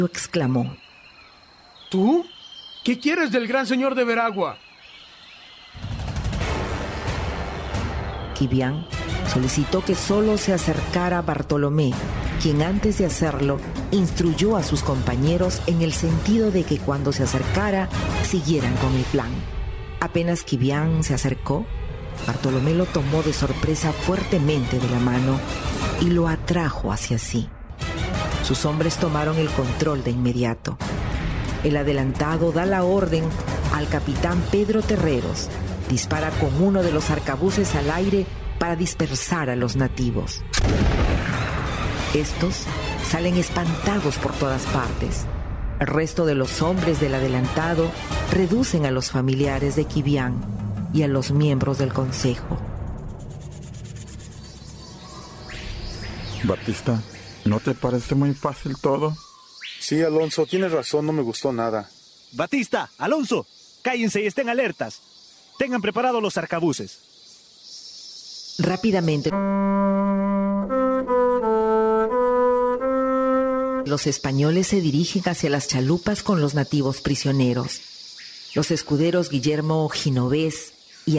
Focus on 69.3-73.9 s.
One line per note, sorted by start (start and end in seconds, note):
69.30 70.66 G3
70.68 71.03 C4
71.06 71.40 B3
71.40 72.08 A3
72.08 72.78 B3
72.79 73.83 C4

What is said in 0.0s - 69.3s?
exclamó: ¿Tú? ¿Qué quieres del gran señor de Veragua? Kibián solicitó que solo se acercara a Bartolomé, quien antes de hacerlo instruyó a sus compañeros en el sentido de que cuando se acercara siguieran con el plan. Apenas Kibián se acercó, Bartolomé lo tomó de sorpresa fuertemente de la mano y lo atrajo hacia sí. Sus hombres tomaron el control de inmediato. El adelantado da la orden al capitán Pedro Terreros. Dispara con uno de los arcabuces al aire para dispersar a los nativos. Estos salen espantados por todas partes. El resto de los hombres del adelantado reducen a los familiares de Kibián y a los miembros del consejo. Batista, ¿no te parece muy fácil todo? Sí, Alonso, tienes razón, no me gustó nada. Batista, Alonso, cállense y estén alertas. Tengan preparados los arcabuces. Rápidamente